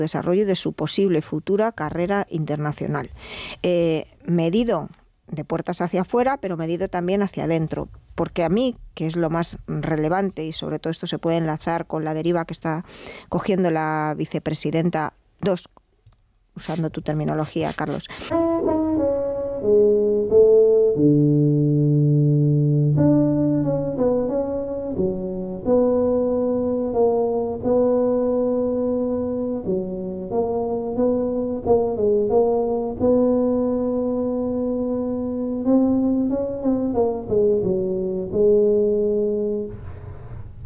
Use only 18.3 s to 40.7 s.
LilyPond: \new Staff \with { instrumentName = "tuba" } { \time 4/4 \tempo 4 = 90 e'8 dis'8 cis'4 gis4 a4 | d2. d'4 | cis'8 b8 cis'4 fis4 b4~ | b4 ais4 b2~ |
b4 fis4 ais4 b4 | ais8 gis8 ais4 b2~ | b2 c'4 cis'8 c'8 | ais8 gis8 fis4 gis2 | }